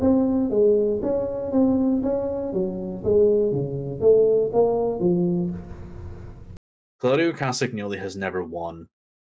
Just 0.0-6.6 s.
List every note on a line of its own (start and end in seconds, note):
0.00 0.50 C4
0.50 1.00 G#3
1.02 1.51 C#4
1.51 2.02 C4
2.03 2.52 C#4
2.52 3.03 F#3
3.04 3.52 G#3
3.52 4.00 C#3
4.00 4.51 A3
4.53 4.99 A#3
4.99 5.50 F3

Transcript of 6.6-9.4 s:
Claudio Castagnoli has never won